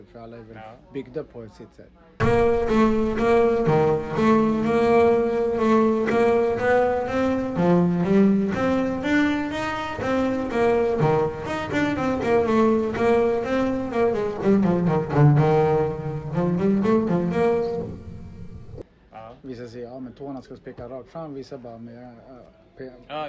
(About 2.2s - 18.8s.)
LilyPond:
\new Staff \with { instrumentName = "double bass" } { \time 4/4 \tempo 4 = 123 ais4 a4 ais4 dis4 | a4 ais2 a4 | ais4 b4 c'4 f4 | g4 c'4 d'4 dis'4 |
c'4 ais4 dis4 dis'8 d'8 | c'8 ais8 a4 ais4 c'4 | ais8 gis8 g8 f8 dis8 d8 dis4~ | dis4 f8 g8 a8 f8 ais4 | }